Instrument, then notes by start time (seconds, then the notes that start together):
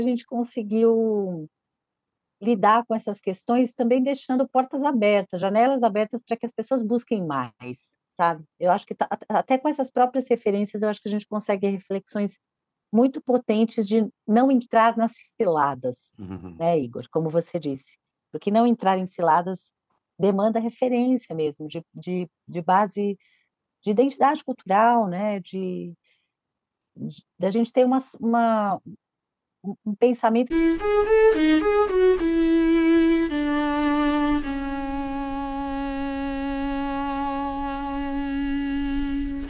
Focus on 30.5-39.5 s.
viola
30.50 E4
30.80 G#4
31.07 A4
31.34 D#4
31.60 G#4
31.88 F#4
32.19 E4
33.30 D4
34.43 C#4